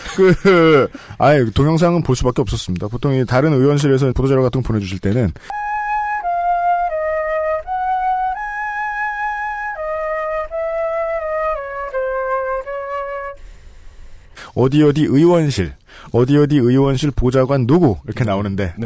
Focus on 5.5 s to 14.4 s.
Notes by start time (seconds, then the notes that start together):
5.50 G#5
6.22 F5
6.89 D#5
7.65 F#5
8.34 G#5
9.75 D#5
10.50 E5
11.20 D#5
11.55 C#5
11.92 C5
12.65 C#5